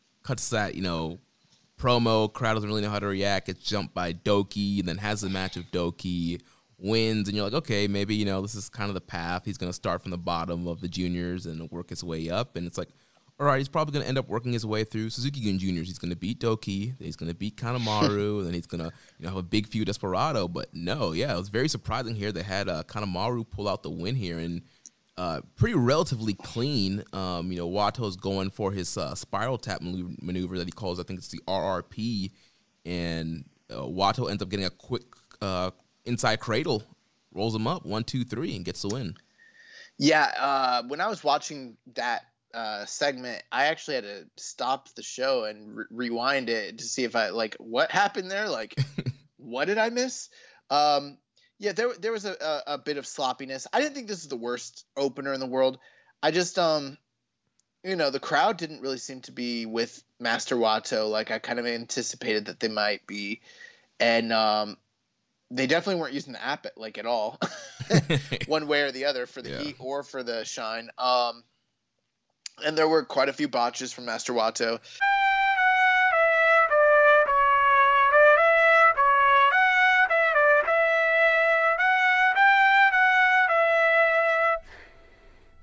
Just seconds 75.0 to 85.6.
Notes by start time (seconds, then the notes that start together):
75.00 G5
75.56 F#5
76.12 E5
76.69 D5
77.26 C#5
78.11 D5
78.37 E5
78.96 C#5
79.51 F#5
80.09 E5
80.34 D5
80.66 E5
81.78 F#5
82.35 G5
82.91 F#5
83.48 E5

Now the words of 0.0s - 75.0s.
cuts that, you know, promo. Crowd doesn't really know how to react. Gets jumped by Douki, then has the match of Douki, wins, and you're like, okay, maybe you know this is kind of the path. He's gonna start from the bottom of the juniors and work his way up, and it's like. All right, he's probably going to end up working his way through Suzuki Gun Juniors. He's going to beat Douki, then he's going to beat Kanemaru, and then he's going to you know have a big feud Desperado. But no, yeah, it was very surprising here. They had uh, Kanemaru pull out the win here, and uh, pretty relatively clean. Um, you know, Wato's going for his uh, spiral tap maneuver that he calls, I think it's the RRP, and uh, Wato ends up getting a quick uh, inside cradle, rolls him up one, two, three, and gets the win. Yeah, uh, when I was watching that uh, segment, I actually had to stop the show and re- rewind it to see if I like what happened there. Like, what did I miss? Um, yeah, there there was a, a, a, bit of sloppiness. I didn't think this was the worst opener in the world. I just um, you know, the crowd didn't really seem to be with Master Wato like I kind of anticipated that they might be, and um, they definitely weren't using the app at, like at all, one way or the other for the yeah. heat or for the shine. Um, and there were quite a few botches from Master Wato,